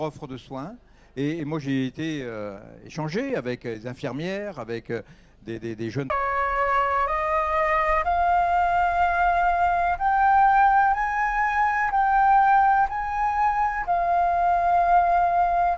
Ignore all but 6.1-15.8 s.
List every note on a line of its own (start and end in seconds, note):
6.10 7.07 C#5
7.07 8.04 D#5
8.04 9.98 F5
9.98 10.93 G5
10.93 11.90 G#5
11.91 12.87 G5
12.89 13.86 G#5
13.86 15.77 F5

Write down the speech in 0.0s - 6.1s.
offre de soins, et, moi j'ai été euh, échangé avec des infirmières, avec euh, des, jeunes